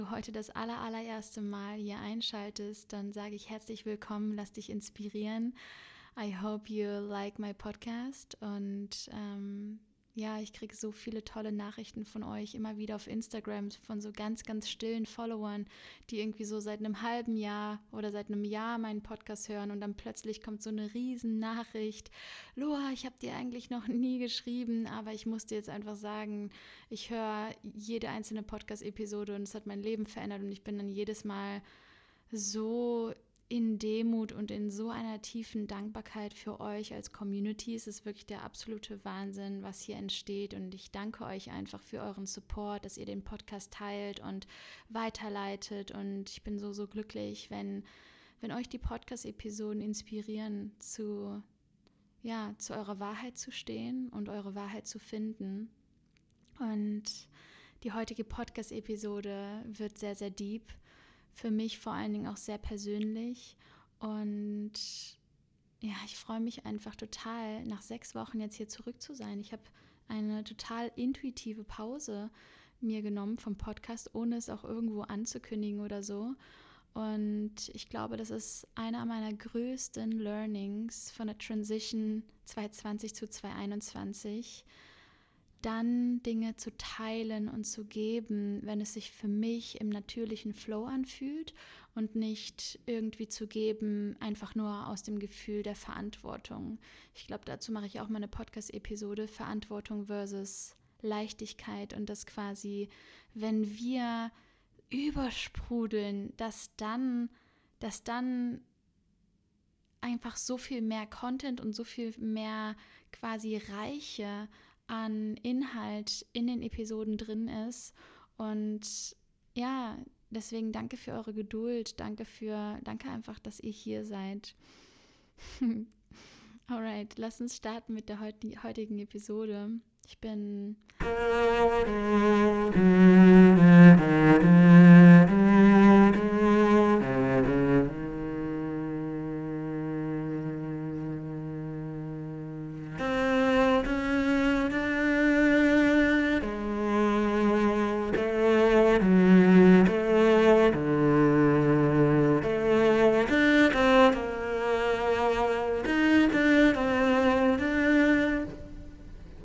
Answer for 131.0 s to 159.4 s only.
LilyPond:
\new Staff \with { instrumentName = "cello" } { \time 4/4 \tempo 4 = 70 ais4 gis4 fis4 f8 dis8 | f4 g4 gis4 c8 cis8 | dis1~ | dis2 c'4 cis'4 |
d'2 gis2 | a4 fis4 a4 d4~ | d4 a4 d'8 c'8 ais4~ | ais4 dis'8 d'8 c'4 d'4 | }